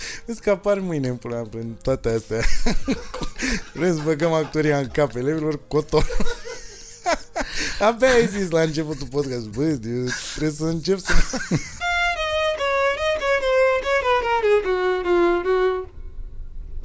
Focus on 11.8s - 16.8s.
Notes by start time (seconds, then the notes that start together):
11.80 F5
12.15 D#5
12.58 C#5
12.97 D#5
13.20 C#5
13.40 C5
13.83 C#5
14.02 B4
14.22 A#4
14.43 G#4
14.64 F#4
15.03 F4
15.44 F#4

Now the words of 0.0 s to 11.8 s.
Vezi că apar mâine în pula mea prin toate astea. Vrem să băgăm actoria în cap elevilor, cotor. Abia ai zis la începutul podcast, bă, eu trebuie să încep să,